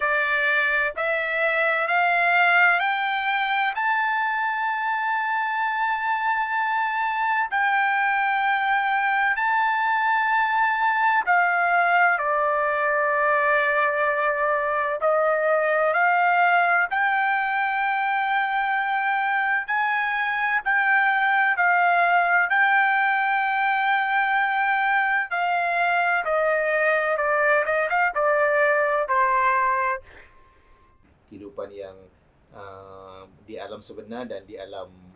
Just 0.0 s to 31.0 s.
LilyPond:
\new Staff \with { instrumentName = "trumpet" } { \time 4/4 \tempo 4 = 64 d''4 e''4 f''4 g''4 | a''1 | g''2 a''2 | f''4 d''2. |
dis''4 f''4 g''2~ | g''4 gis''4 g''4 f''4 | g''2. f''4 | dis''4 d''8 dis''16 f''16 d''4 c''4 | }